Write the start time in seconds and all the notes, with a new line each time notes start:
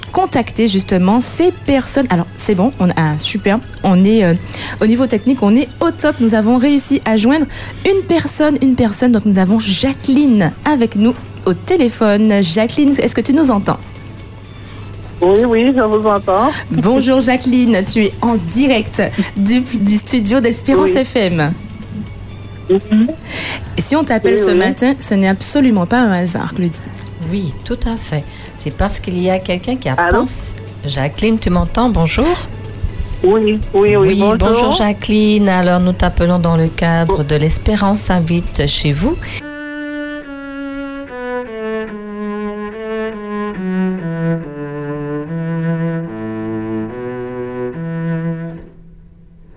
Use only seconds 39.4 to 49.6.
39.40 D4
40.24 C#4
41.08 B3
41.46 A3
41.89 G#3
42.72 A3
43.12 G#3
43.56 F#3
44.01 E3
44.43 D3
45.26 E3
46.07 A2
46.89 B2
47.73 E3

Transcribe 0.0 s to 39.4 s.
contacter justement ces personnes. Alors c'est bon, on a ah, super. On est euh, au niveau technique, on est au top. Nous avons réussi à joindre une personne, une personne. Donc nous avons Jacqueline avec nous au téléphone. Jacqueline, est-ce que tu nous entends? Oui, oui, je vous entends. Bonjour Jacqueline, tu es en direct du, du studio d'Espérance Oui. FM. Et si on t'appelle Oui, ce oui. matin, ce n'est absolument pas un hasard, Claudie. Oui, tout à fait. C'est parce qu'il y a quelqu'un qui a pensé. Jacqueline, tu m'entends Bonjour. Oui, oui, oui, bonjour. Jacqueline. Alors nous t'appelons dans le cadre de l'Espérance invite chez vous